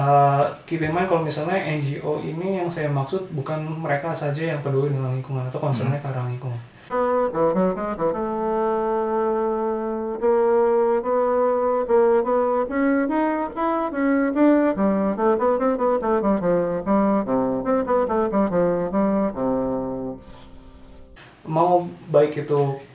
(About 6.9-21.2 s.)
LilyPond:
\new Staff \with { instrumentName = "bassoon" } { \time 4/4 \tempo 4 = 145 b4 e8 fis8 gis8 e8 a4~ | a1 | ais2 b2 | ais4 b4 cis'4 dis'4 |
e'4 cis'4 d'4 g4 | a8 b8 c'8 b8 a8 g8 f4 | g4 c4 c'8 b8 a8 g8 | f4 g4 c2 | }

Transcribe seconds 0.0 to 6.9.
Uh, keep in mind kalau misalnya NGO ini yang saya maksud bukan mereka saja yang peduli dengan lingkungan atau concernnya ke arah lingkungan.